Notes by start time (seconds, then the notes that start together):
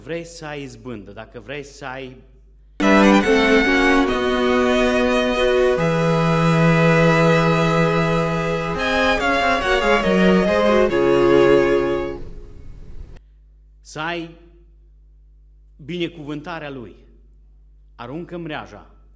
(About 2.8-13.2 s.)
2.80 G3 D4 B4 E5
3.03 F#5
3.13 G5
3.21 A3 C4 A4 F#5
3.65 A#3 C#4 F#4
4.06 B3 D#5
4.13 B3
5.35 F#4 B4
5.77 E3 G#4 E5
8.74 C4 D#5 G#5
9.19 C#4 C#5 F5
9.40 C4
9.61 A#3 F#4 F#5
9.80 G#3 G#4 F5
10.02 F#3 A#4 D#5
10.45 G#3 G#4 C5
10.68 F#4
10.89 C#3 F4 G#4 C#5